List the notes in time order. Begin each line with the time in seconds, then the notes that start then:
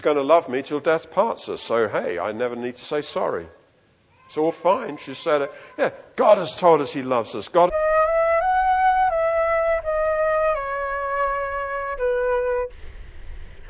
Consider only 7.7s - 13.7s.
7.70 D#5
8.05 E5
8.40 F#5
9.09 E5
9.83 D#5
10.54 C#5
11.98 B4